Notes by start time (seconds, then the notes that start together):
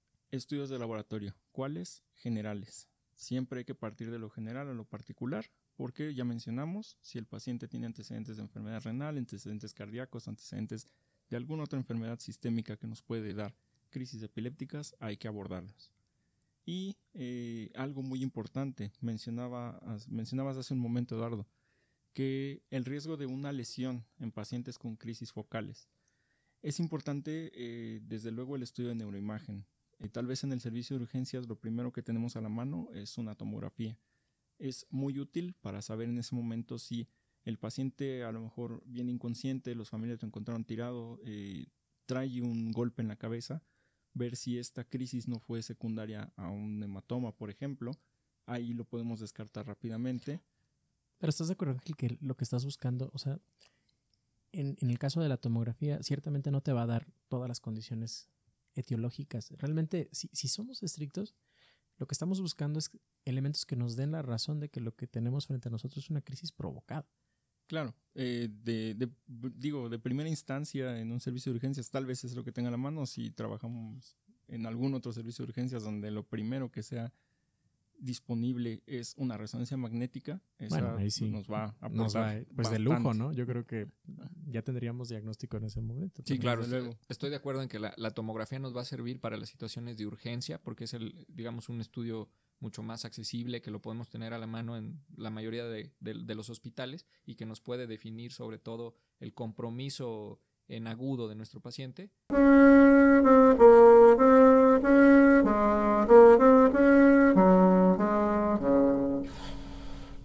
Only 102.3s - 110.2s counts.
102.30 C#4
103.23 C4
103.58 A#3
104.17 C4
104.82 C#4
105.43 G#3
106.07 A#3
106.38 C4
106.72 C#4
107.34 F#3
107.97 G#3
108.59 C#3